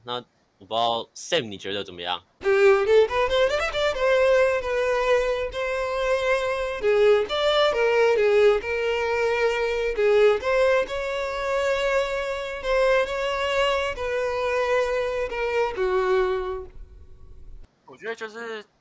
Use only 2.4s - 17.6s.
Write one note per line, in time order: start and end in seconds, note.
2.43 2.85 G4
2.85 3.08 A4
3.08 3.29 B4
3.29 3.49 C5
3.49 3.59 D5
3.59 3.71 E5
3.72 3.94 D5
3.94 4.61 C5
4.61 5.50 B4
5.52 6.81 C5
6.81 7.25 G#4
7.29 7.72 D5
7.72 8.16 A#4
8.16 8.60 G#4
8.61 9.95 A#4
9.96 10.40 G#4
10.41 10.85 C5
10.87 12.62 C#5
12.62 13.06 C5
13.06 13.95 C#5
13.96 15.29 B4
15.29 15.74 A#4
15.76 16.65 F#4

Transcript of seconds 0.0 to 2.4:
那 我不知道 Sam 你觉得怎么样？